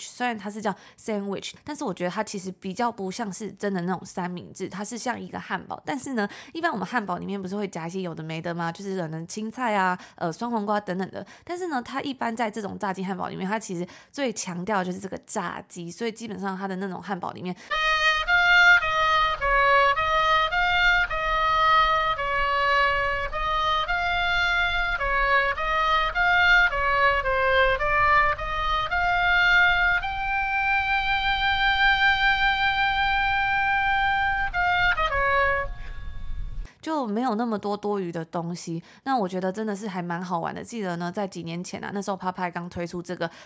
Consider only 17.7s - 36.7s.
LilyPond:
\new Staff \with { instrumentName = "oboe" } { \time 4/4 \tempo 4 = 107 dis''4 f''4 dis''4 cis''4 | dis''4 f''4 dis''2 | cis''2 dis''4 f''4~ | f''4 cis''4 dis''4 f''4 |
cis''4 c''4 d''4 dis''4 | f''2 g''2~ | g''1~ | g''2 f''8. dis''16 cis''4 | }